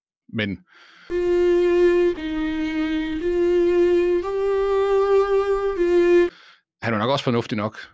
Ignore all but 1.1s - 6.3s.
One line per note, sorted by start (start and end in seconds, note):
1.10 2.13 F4
2.16 3.20 D#4
3.21 4.23 F4
4.23 5.76 G4
5.76 6.28 F4